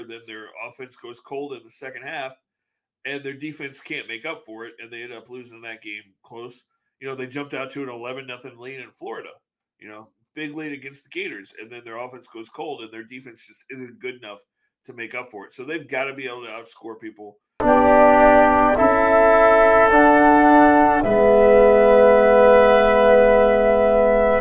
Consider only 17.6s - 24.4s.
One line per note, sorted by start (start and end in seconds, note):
17.60 18.76 B3
17.60 18.73 D4
17.60 18.77 G4
17.60 18.76 D5
18.76 19.89 C#4
18.76 19.90 E4
18.76 21.04 A4
18.76 19.89 E5
19.89 21.03 D4
19.89 21.02 F#5
21.02 24.41 G#3
21.02 24.41 B3
21.02 24.41 B4
21.02 24.41 E5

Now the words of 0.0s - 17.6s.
Then their offense goes cold in the second half, and their defense can't make up for it, and they end up losing that game close. You know, they jumped out to an 11 nothing lead in Florida. You know, big lead against the Gators, and then their offense goes cold, and their defense just isn't good enough to make up for it. So they've got to be able to outscore people.